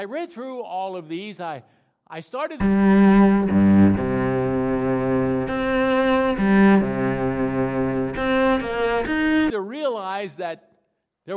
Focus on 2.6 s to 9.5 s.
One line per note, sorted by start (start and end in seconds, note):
2.60 3.48 G3
3.51 3.95 G2
3.97 5.48 C3
5.48 6.37 C4
6.38 6.81 G3
6.81 8.14 C3
8.16 8.60 C4
8.60 9.05 A#3
9.05 9.50 D#4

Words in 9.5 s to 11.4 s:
to realize that there